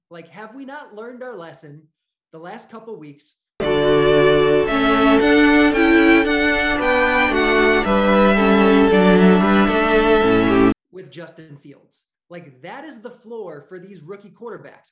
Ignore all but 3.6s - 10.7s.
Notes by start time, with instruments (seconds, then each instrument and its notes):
3.60 cello D3, viola F#4, violin A4 D5
4.66 cello A3, viola C#4, violin E5
5.20 cello D4, viola D4, violin F#5
5.72 cello C#4, viola E4, violin G5
6.24 viola D4, cello D4, violin F#5
6.78 cello B3, violin B4 G5
7.29 cello A3, violin F#4 F#5
7.84 cello G3, violin B4 E5
8.36 viola C#4, violin A4
8.91 cello F#3, viola D4, violin D5
9.18 violin E5
9.40 cello G3, violin B4
9.67 cello A3, violin A4
10.21 cello A2, viola C#4
10.48 violin G4